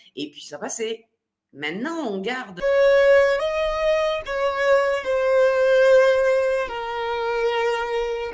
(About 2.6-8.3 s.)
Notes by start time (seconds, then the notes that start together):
2.60 C#5
3.39 D#5
4.26 C#5
5.04 C5
6.68 A#4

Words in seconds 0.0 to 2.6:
Et puis ça passait. Maintenant, on garde.